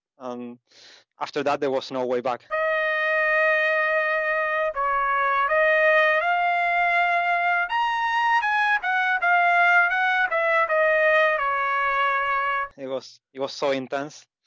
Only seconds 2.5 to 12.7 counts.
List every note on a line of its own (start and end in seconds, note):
2.50 4.72 D#5
4.74 5.48 C#5
5.48 6.20 D#5
6.20 7.69 F5
7.69 8.41 A#5
8.41 8.78 G#5
8.82 9.19 F#5
9.21 9.90 F5
9.90 10.27 F#5
10.30 10.67 E5
10.68 11.38 D#5
11.38 12.67 C#5